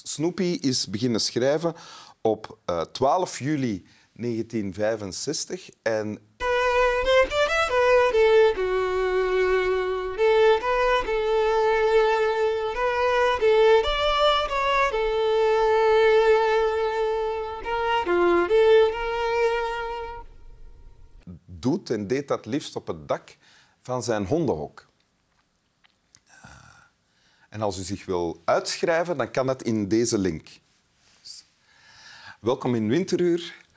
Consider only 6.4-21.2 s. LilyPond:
\new Staff \with { instrumentName = "violin" } { \time 4/4 \tempo 4 = 139 b'4. c''8 d''8 e''8 b'4 | a'4 fis'2.~ | fis'8. a'4 b'4 a'4~ a'16~ | a'2~ a'8. b'4~ b'16~ |
b'16 a'4 d''4. cis''4 a'16~ | a'1~ | a'2 ais'4 f'4 | a'4 ais'2. | }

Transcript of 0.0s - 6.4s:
Snoopy is beginnen schrijven op uh, 12 juli 1965 en